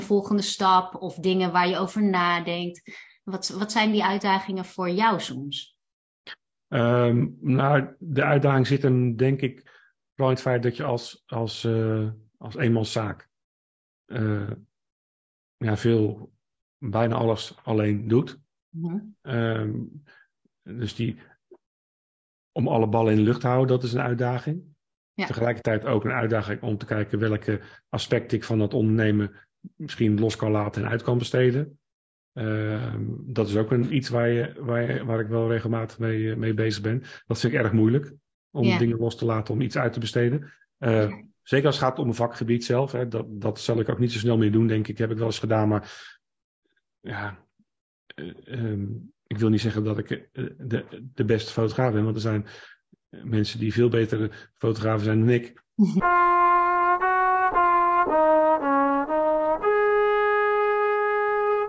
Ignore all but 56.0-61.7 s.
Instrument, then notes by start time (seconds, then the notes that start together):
trombone
56.01 F4
57.00 F#4
57.54 F4
58.09 D#4
58.60 C#4
59.07 D#4
59.62 G#4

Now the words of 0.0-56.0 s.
volgende stap of dingen waar je over nadenkt? Wat, wat zijn die uitdagingen voor jou soms? Nou, de uitdaging zit hem, denk ik, vooral in het feit dat je als, als, eh, als eenmanszaak eh, ja, veel, bijna alles alleen doet. Mhm. Ehm, dus die, om alle ballen in de lucht te houden, dat is een uitdaging. Ja. Tegelijkertijd ook een uitdaging om te kijken welke aspecten ik van dat ondernemen misschien los kan laten en uit kan besteden. Ehm, dat is ook een, iets waar, je, waar, je- waar ik wel regelmatig mee, eh, mee bezig ben. Dat vind ik erg moeilijk, om Ja. dingen los te laten, om iets uit te besteden. Eh, Zeker als het gaat om een vakgebied zelf. Hè, dat, dat zal ik ook niet zo snel meer doen, denk ik. Heb ik wel eens gedaan, maar ja, eh, ehm, ik wil niet zeggen dat ik eh, de, de beste fotograaf ben, want er zijn mensen die veel betere fotografen zijn dan ik.